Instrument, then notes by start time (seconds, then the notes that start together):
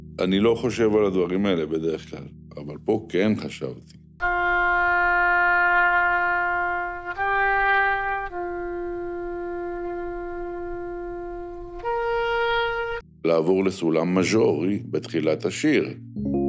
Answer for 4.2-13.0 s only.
oboe
4.20 F4
7.16 G4
8.30 F4
11.83 A#4